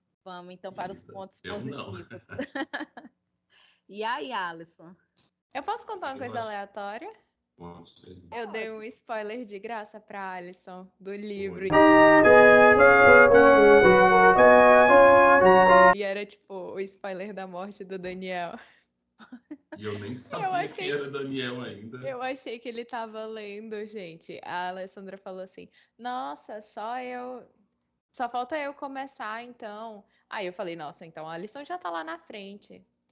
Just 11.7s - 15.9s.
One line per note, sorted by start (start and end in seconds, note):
11.70 12.23 D#4
11.70 12.23 G4
11.70 12.77 D#5
11.70 12.23 A#5
12.23 12.75 B3
12.23 13.29 G#4
12.23 12.76 G#5
12.75 13.02 C#4
12.75 13.82 C#5
12.75 13.31 F5
13.05 13.29 B3
13.29 13.55 A#3
13.29 13.84 C#4
13.29 14.37 F#5
13.55 13.81 G#3
13.82 14.36 F#3
13.82 14.88 F#4
13.82 14.08 B4
14.11 14.35 A#4
14.35 14.89 B3
14.35 14.88 D#5
14.35 15.43 G#5
14.88 15.41 C#4
14.88 15.40 F4
14.88 15.93 C#5
15.40 15.93 F#3
15.40 15.66 F#4
15.40 15.93 A#5
15.68 15.93 F4